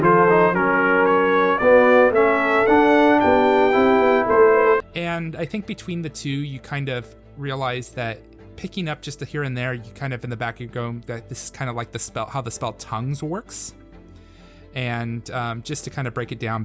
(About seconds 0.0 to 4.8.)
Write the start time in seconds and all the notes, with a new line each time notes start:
0.00 F3 F4 A4 C5
0.29 D#4
0.52 F#3 C#4 A#4
1.05 C#5
1.58 B3 F#4 D5
2.10 A3 C#4 A4 E5
2.66 D4 F#5
3.19 B3 G4 G5
3.72 C4 E4
3.99 B3
4.25 A3 A4 C5
4.54 B4
4.64 A4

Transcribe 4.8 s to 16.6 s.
And I think between the two, you kind of realize that picking up just a here and there, you kind of in the back, you're going that this is kind of like the spell, how the spell tongues works. And um, just to kind of break it down,